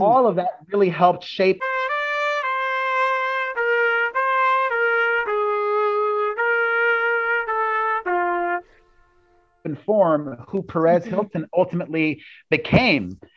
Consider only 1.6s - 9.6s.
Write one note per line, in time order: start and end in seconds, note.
1.60 1.88 C5
1.89 2.43 D5
2.43 3.55 C5
3.55 4.12 A#4
4.14 4.70 C5
4.70 5.26 A#4
5.26 6.36 G#4
6.36 7.46 A#4
7.46 8.03 A4
8.06 8.62 F4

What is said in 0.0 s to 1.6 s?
all of that really helped shape